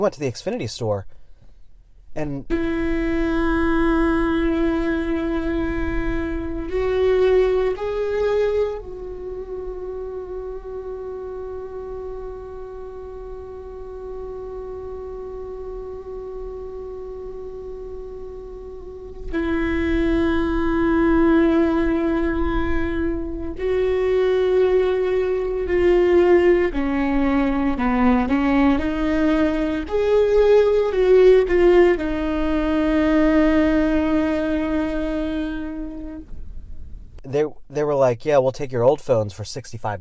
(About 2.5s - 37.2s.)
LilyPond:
\new Staff \with { instrumentName = "viola" } { \time 4/4 \tempo 4 = 57 e'1 | fis'4 gis'4 fis'2~ | fis'1~ | fis'1 |
e'1 | fis'2 f'4 cis'4 | b8 cis'8 dis'4 gis'4 fis'8 f'8 | dis'1 | }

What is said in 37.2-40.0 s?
they they were like, "Yeah, we'll take your old phones for sixty five